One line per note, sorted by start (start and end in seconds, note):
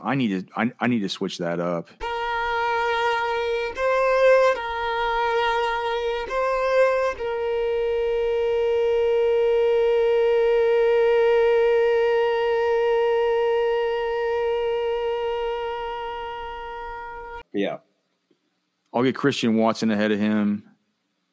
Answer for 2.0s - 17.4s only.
2.01 3.72 A#4
3.76 4.55 C5
4.55 6.26 A#4
6.29 7.14 C5
7.18 17.42 A#4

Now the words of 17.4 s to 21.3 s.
Yeah. I'll get Christian Watson ahead of him.